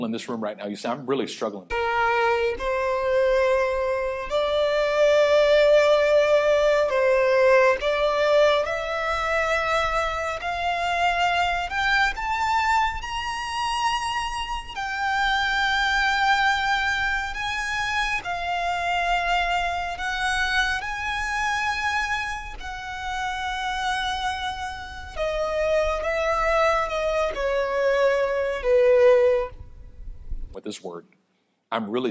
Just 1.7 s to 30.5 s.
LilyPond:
\new Staff \with { instrumentName = "violin" } { \time 4/4 \tempo 4 = 69 ais'4 c''2 d''4~ | d''2 c''4 d''4 | e''2 f''4. g''8 | a''4 ais''2 g''4~ |
g''2 gis''4 f''4~ | f''4 fis''4 gis''2 | fis''2. dis''4 | e''4 dis''8 cis''4. b'4 | }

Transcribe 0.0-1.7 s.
in this room right now. You say, I'm really struggling